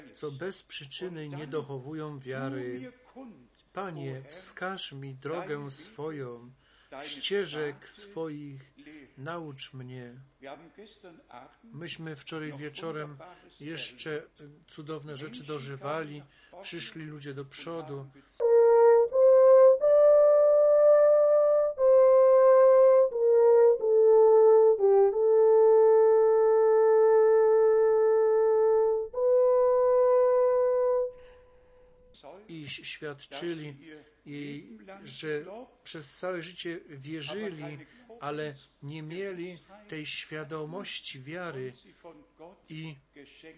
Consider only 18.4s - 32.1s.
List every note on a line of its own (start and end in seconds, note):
18.40 19.07 A#4
19.11 19.78 C5
19.80 21.77 D5
21.77 23.10 C5
23.11 23.78 A#4
23.79 24.78 A4
24.78 25.12 G4
25.12 29.12 A4
29.13 31.13 B4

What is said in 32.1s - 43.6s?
i świadczyli, i że przez całe życie wierzyli, ale nie mieli tej świadomości wiary i